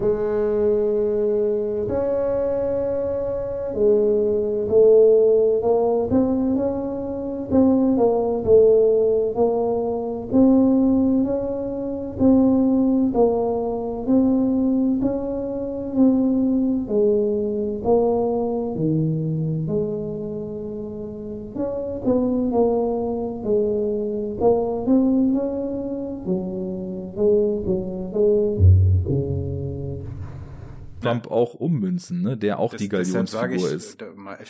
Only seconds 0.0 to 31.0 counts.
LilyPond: \new Staff \with { instrumentName = "tuba" } { \time 4/4 \tempo 4 = 64 gis2 cis'2 | gis4 a4 ais8 c'8 cis'4 | c'8 ais8 a4 ais4 c'4 | cis'4 c'4 ais4 c'4 |
cis'4 c'4 gis4 ais4 | dis4 gis2 cis'8 b8 | ais4 gis4 ais8 c'8 cis'4 | fis4 gis8 fis8 gis8 fis,8 cis4 | }